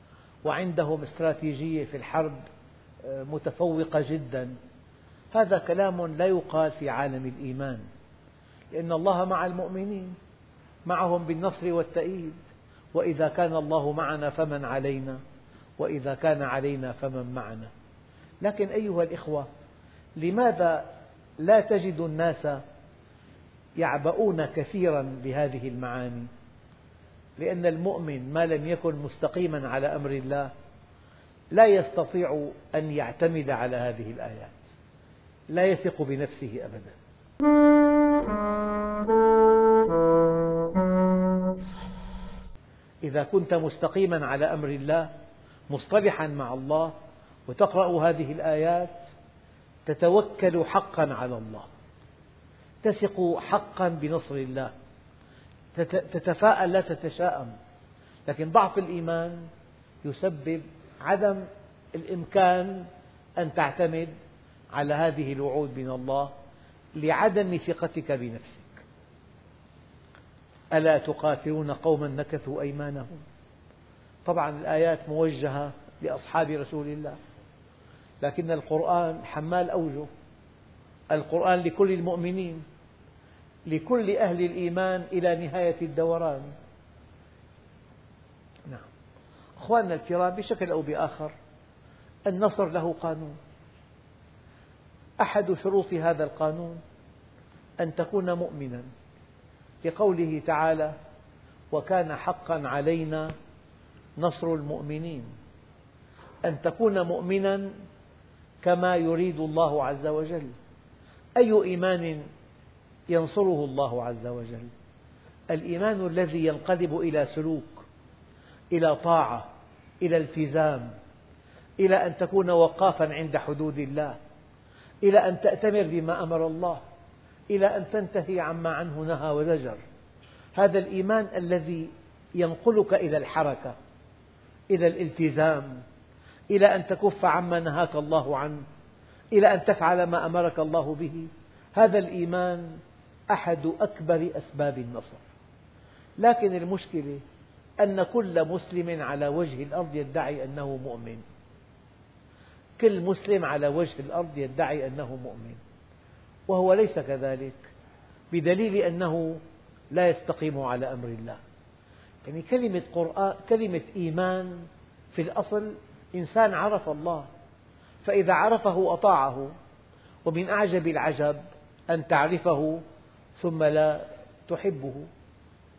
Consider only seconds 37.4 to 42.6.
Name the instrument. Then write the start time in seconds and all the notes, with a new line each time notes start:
bassoon
37.40 D4
38.26 G#3
39.06 A3
39.86 E3
40.73 F#3